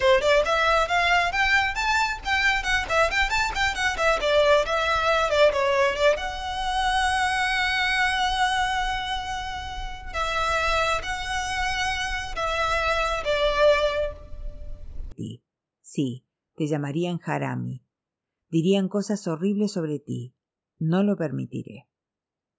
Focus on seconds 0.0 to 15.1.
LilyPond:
\new Staff \with { instrumentName = "violin" } { \time 4/4 \tempo 4 = 136 c''8 d''8 e''4 f''4 g''4 | a''4 g''4 fis''8 e''8 g''8 a''8 | g''8 fis''8 e''8 d''4 e''4. | d''8 cis''4 d''8 fis''2~ |
fis''1~ | fis''2. e''4~ | e''4 fis''2. | e''2 d''2 | }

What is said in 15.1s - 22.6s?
ti. Sí, te llamarían Harami. Dirían cosas horribles sobre ti. No lo permitiré.